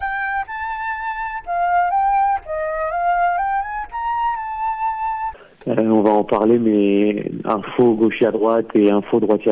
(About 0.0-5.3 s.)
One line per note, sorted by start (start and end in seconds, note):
0.00 0.45 G5
0.46 1.43 A5
1.46 1.90 F5
1.90 2.38 G5
2.45 2.91 D#5
2.91 3.37 F5
3.37 3.61 G5
3.61 3.85 G#5
3.91 4.36 A#5
4.36 5.32 A5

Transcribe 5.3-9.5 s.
euh, on va en parler, mais un faux gaucher à droite et un faux droitier